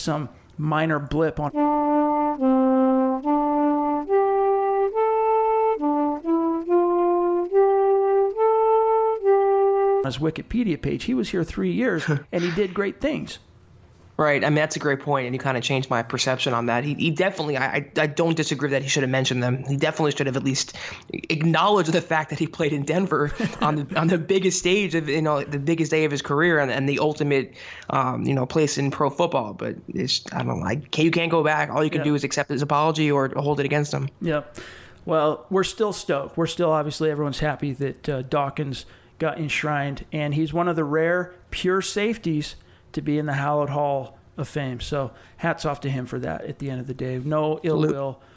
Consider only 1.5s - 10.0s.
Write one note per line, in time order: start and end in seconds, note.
1.50 2.36 D4
2.36 3.20 C4
3.20 4.04 D4
4.04 4.90 G4
4.91 5.76 A4
5.76 6.19 D4
6.20 6.63 E4
6.63 7.46 F4
7.46 8.32 G4
8.33 9.18 A4
9.18 10.04 G4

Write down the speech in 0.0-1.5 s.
some minor blip on